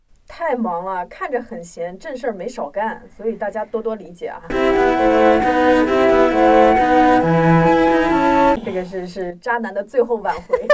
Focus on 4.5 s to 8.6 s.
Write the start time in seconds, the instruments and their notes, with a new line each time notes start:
4.50 cello C4 E4, horn G4, flute E5
4.72 cello B3, flute F#5
4.97 cello A3, horn C5
5.43 cello B3 D#4, horn B4
5.78 horn A4
5.85 cello C4 E4, horn G4, flute E5
6.09 cello B3
6.30 cello A3, horn C5, flute F#5
6.75 cello B3 D#4, horn B4
7.21 cello E3 E4, flute G#5
7.67 cello E4
7.90 cello D#4
8.10 cello C#4, horn C#5, flute A5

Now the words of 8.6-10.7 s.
这个是是渣男的最后挽回。